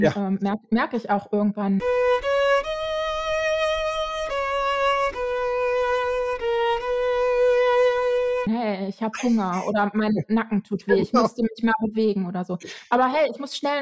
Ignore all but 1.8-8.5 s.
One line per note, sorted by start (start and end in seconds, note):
1.80 2.22 B4
2.22 2.63 C#5
2.63 4.29 D#5
4.29 5.12 C#5
5.14 6.39 B4
6.39 6.80 A#4
6.80 8.47 B4